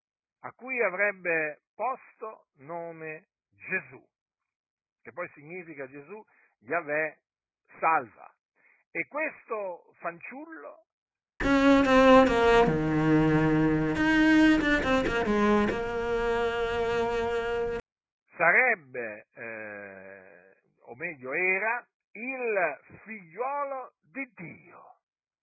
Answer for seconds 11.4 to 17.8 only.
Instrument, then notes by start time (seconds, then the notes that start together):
cello
11.43 C#4
11.85 C4
12.27 A#3
12.67 D#3
13.95 D#4
14.61 D4
14.83 C4
15.06 A#3
15.25 G#3
15.70 A#3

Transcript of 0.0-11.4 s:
a cui avrebbe posto nome Gesù, che poi significa Gesù, Yahweh salva. E questo fanciullo